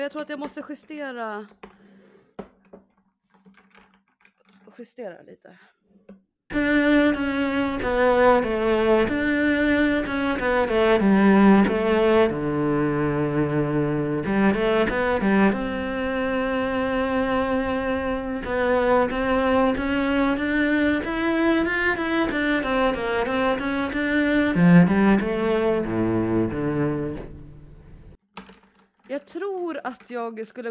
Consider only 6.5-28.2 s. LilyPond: \new Staff \with { instrumentName = "cello" } { \time 4/4 \tempo 4 = 93 d'4 cis'4 b4 a4 | d'4. cis'8 b8 a8 g4 | a4 d2. | g8 a8 b8 g8 c'2~ |
c'2~ c'8 b4 c'8~ | c'8 cis'4 d'4 e'4 f'8 | e'8 d'8 c'8 ais8 c'8 cis'8 d'4 | f8 g8 a4 a,4 d4 | }